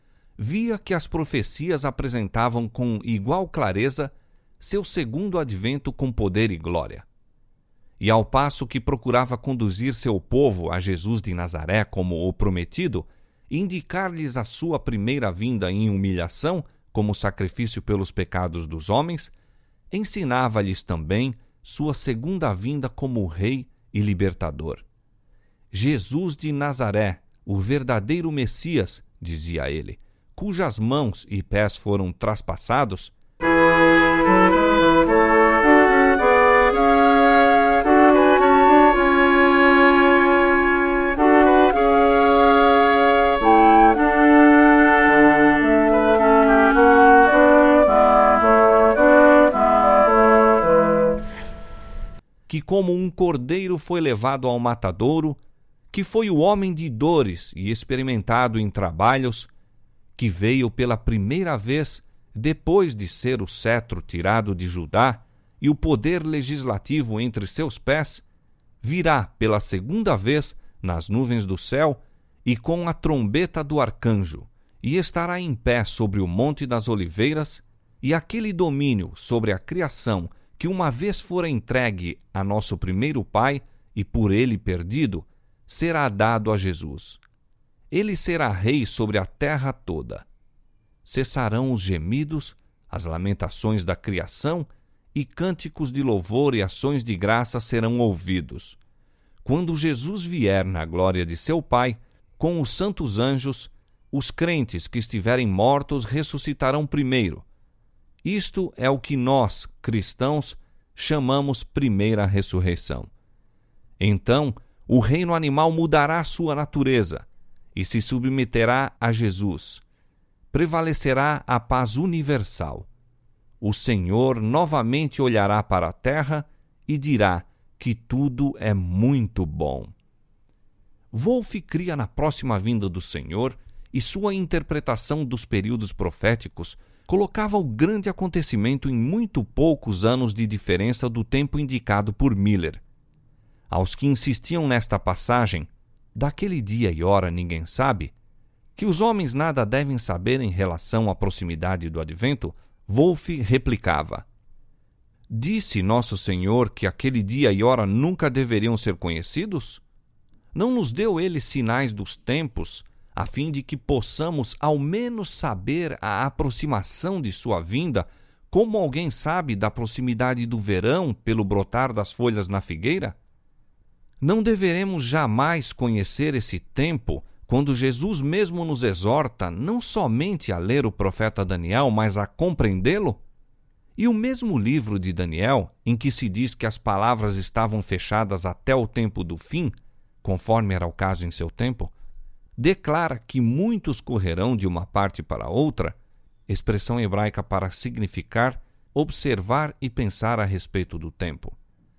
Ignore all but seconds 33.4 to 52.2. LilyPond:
<<
  \new Staff \with { instrumentName = "flute" } { \time 4/4 \tempo 4 = 108 b'2. cis''4 | fis''2 f''2 | fis''8 gis''8 a''4 gis''2~ | gis''2 fis''4 f''4~ |
f''2 g''4 fis''4~ | fis''2 e''2 | fis''4 d''2 cis''4 | d''4 e''8 d''8 cis''4 b'4 | }
  \new Staff \with { instrumentName = "oboe" } { \time 4/4 gis'4. a'8 b'4 a'4~ | a'4 d''4 cis''2 | a'8 b'8 cis''2.~ | cis''2 a'8 b'8 cis''4~ |
cis''2. a'4~ | a'2~ a'8 b'8 a'8 g'8 | fis'2 e'2 | fis'4 e'2. | }
  \new Staff \with { instrumentName = "clarinet" } { \time 4/4 e'1 | fis'4 gis'2. | fis'2 f'2~ | f'2 fis'4 gis'4~ |
gis'2 e'4 d'4~ | d'2. cis'4~ | cis'4 d'4 b4 a4 | d'4 b4 a4 gis4 | }
  \new Staff \with { instrumentName = "bassoon" } { \time 4/4 e4. fis8 gis8 e8 a4 | d'8 cis'8 b4 cis'2 | d'4 cis'8 d'8 cis'2~ | cis'2 d'4 cis'4~ |
cis'2 a4 d'4~ | d'4 d4 a2 | ais4 b4 gis4 a4 | b4 gis4 a4 e4 | }
>>